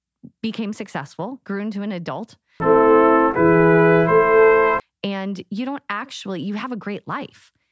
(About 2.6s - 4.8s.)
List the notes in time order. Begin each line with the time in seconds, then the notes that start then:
2.60 A3 C4 E4 A4
3.33 E3 E4 G#4 B4
4.07 A3 A4 C5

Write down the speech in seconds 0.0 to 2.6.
became successful, grew into an adult,